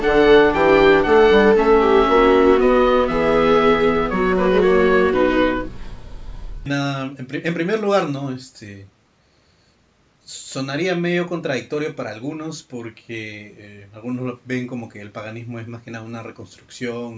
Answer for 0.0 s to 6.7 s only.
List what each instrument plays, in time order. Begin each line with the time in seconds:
0.00 bassoon D3, viola D4 A4, oboe F#5
0.53 bassoon E3, viola G4, oboe G5
1.02 bassoon A3, viola A4, oboe F#5
1.30 bassoon G3
1.55 bassoon A3, viola C#4, oboe E5
1.81 viola G4
2.07 bassoon A#3, viola F#4
2.57 viola B3, bassoon B3, oboe D#5
3.07 bassoon E3, viola G#4, oboe E5
4.09 bassoon F#3, viola F#4, oboe C#5
4.37 viola A#3, oboe B4
4.52 viola G#3
4.61 viola A#3, oboe C#5
5.11 bassoon B2, viola D#4, oboe B4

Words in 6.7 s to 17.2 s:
nada, en, primer lugar, ¿no? Este, sonaría medio contradictorio para algunos porque eh, algunos ven como que el paganismo es más que nada una reconstrucción,